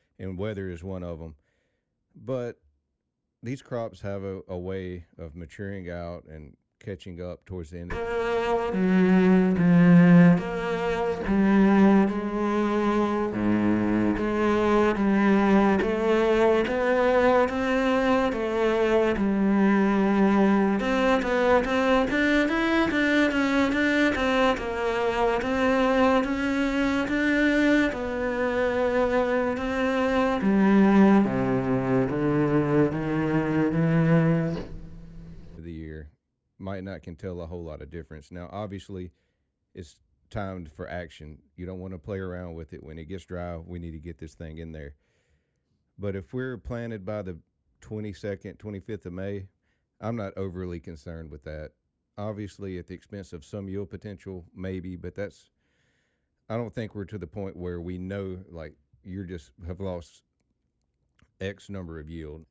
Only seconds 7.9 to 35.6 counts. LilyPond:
\new Staff \with { instrumentName = "cello" } { \time 4/4 \tempo 4 = 72 ais4 fis4 f4 ais4 | g4 gis4. gis,4 gis8~ | gis8 g4 a4 b4 c'8~ | c'8 a4 g2 c'8 |
b8 c'8 d'8 e'8 d'8 cis'8 d'8 c'8 | ais4 c'4 cis'4 d'4 | b2 c'4 g4 | c4 d4 dis4 e4 | }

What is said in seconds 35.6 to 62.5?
of the year. Might not can tell a whole lot of difference. Now, obviously, it's timed for action. You don't want to play around with it. When it gets dry, we need to get this thing in there. But if we're planted by the 22nd, 25th of May, I'm not overly concerned with that. Obviously, at the expense of some yield potential, maybe, but that's, I don't think we're to the point where we know, like, you're just have lost X number of yield.